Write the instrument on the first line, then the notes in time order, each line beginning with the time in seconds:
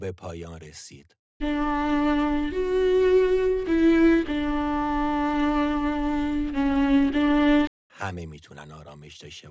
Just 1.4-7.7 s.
viola
1.41 D4
2.51 F#4
3.67 E4
4.27 D4
6.53 C#4
7.13 D4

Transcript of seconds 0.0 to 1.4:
به پایان رسید.